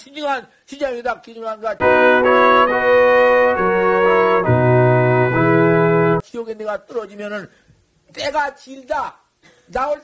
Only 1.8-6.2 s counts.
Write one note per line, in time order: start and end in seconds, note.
1.80 3.56 B3
1.80 2.22 D#4
1.80 2.67 F#4
1.80 2.23 B4
2.23 2.68 E4
2.23 2.67 C#5
2.67 4.03 F#4
2.67 3.56 B4
2.67 3.55 D#5
3.56 4.45 F#3
3.56 4.44 A#4
3.56 4.44 C#5
4.04 4.42 E4
4.42 5.31 B2
4.42 5.30 D#4
4.42 5.32 F#4
4.42 6.20 B4
5.31 6.19 E3
5.31 6.20 E4
5.31 6.20 G#4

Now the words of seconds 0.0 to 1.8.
신중한 시장에다. 기준한가